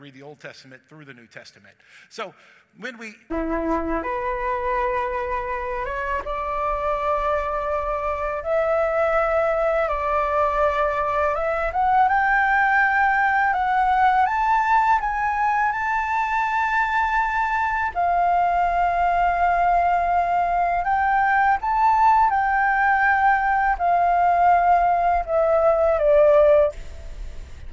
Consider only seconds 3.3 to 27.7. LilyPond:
\new Staff \with { instrumentName = "flute" } { \time 4/4 \tempo 4 = 82 e'4 b'2~ b'8 cis''8 | d''2. e''4~ | e''4 d''2 e''8 fis''8 | g''2 fis''4 a''4 |
gis''4 a''2. | f''1 | g''4 a''4 g''2 | f''2 e''4 d''4 | }